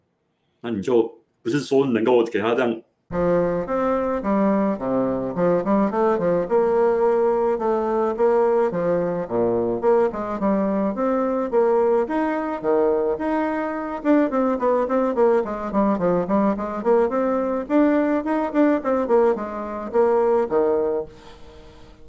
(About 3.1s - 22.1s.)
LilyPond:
\new Staff \with { instrumentName = "bassoon" } { \time 4/4 \tempo 4 = 107 f4 c'4 g4 c4 | f8 g8 a8 f8 ais2 | a4 ais4 f4 ais,4 | ais8 gis8 g4 c'4 ais4 |
dis'4 dis4 dis'4. d'8 | c'8 b8 c'8 ais8 gis8 g8 f8 g8 | gis8 ais8 c'4 d'4 dis'8 d'8 | c'8 ais8 gis4 ais4 dis4 | }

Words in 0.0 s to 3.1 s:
那你就不是说能够给他这样